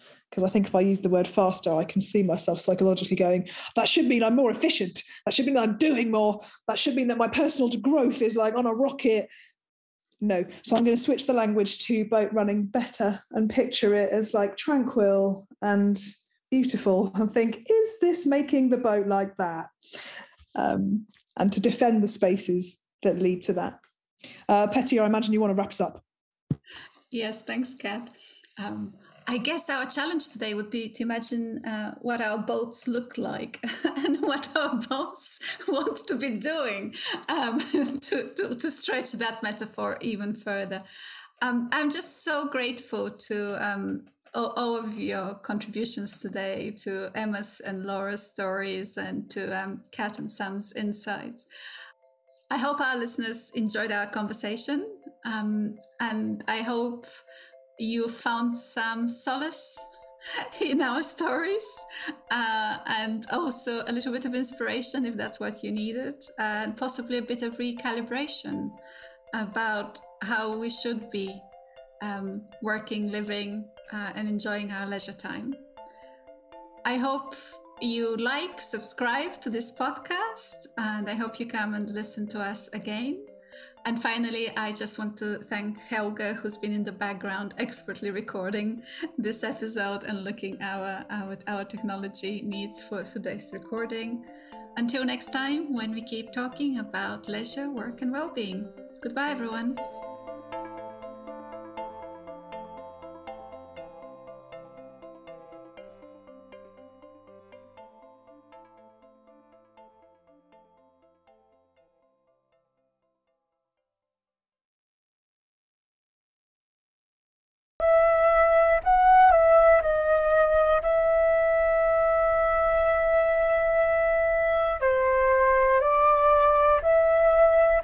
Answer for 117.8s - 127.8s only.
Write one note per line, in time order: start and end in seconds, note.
117.80 118.80 E5
118.84 119.31 F#5
119.31 119.81 E5
119.81 120.81 D#5
120.82 124.80 E5
124.80 125.80 C5
125.80 126.80 D5
126.82 127.82 E5